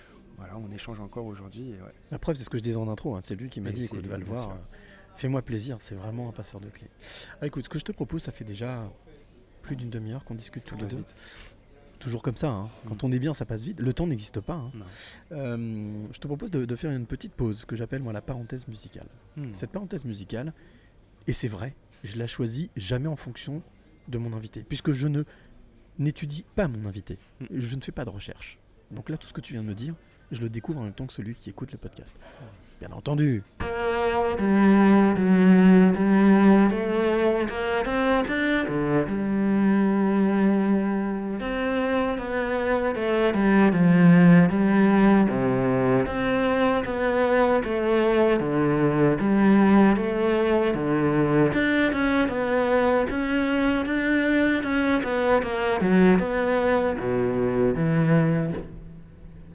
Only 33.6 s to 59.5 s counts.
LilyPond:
\new Staff \with { instrumentName = "cello" } { \time 4/4 \tempo 4 = 77 ais4 g4 fis4 g4 | a4 ais8 c'8 d'8 d8 g4~ | g2 c'4 b4 | a8 g8 f4 g4 c4 |
c'4 b4 a4 d4 | g4 a4 d4 d'8 cis'8 | b4 cis'4 d'4 cis'8 b8 | ais8 fis8 b4 b,4 e4 | }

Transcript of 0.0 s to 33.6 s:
Voilà, on échange encore aujourd'hui. ouais. La preuve, c'est ce que je disais en intro. hein, C'est lui qui m'a dit écoute, va le voir. Fais-moi plaisir. C'est vraiment un passeur de clés. Alors, écoute, ce que je te propose, ça fait déjà plus d'une demi-heure qu'on discute tous les deux. vite. Toujours comme ça. hein. Quand Mm. on est bien, ça passe vite. Le temps n'existe pas. hein. Euh, je te propose de, de faire une petite pause que j'appelle moi la parenthèse musicale. Hmm. Cette parenthèse musicale, et c'est vrai, je la choisis jamais en fonction de mon invité, puisque je ne n'étudie pas mon invité. Mm. Je ne fais pas de recherche. Donc là, tout ce que tu viens de me dire, je le découvre en même temps que celui qui écoute le podcast. Bien entendu,